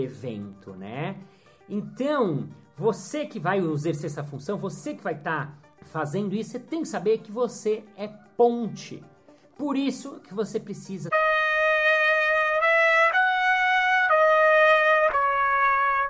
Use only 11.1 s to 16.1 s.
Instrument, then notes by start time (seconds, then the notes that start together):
trumpet
11.11 D#5
12.60 E5
13.13 F#5
14.10 D#5
15.12 C#5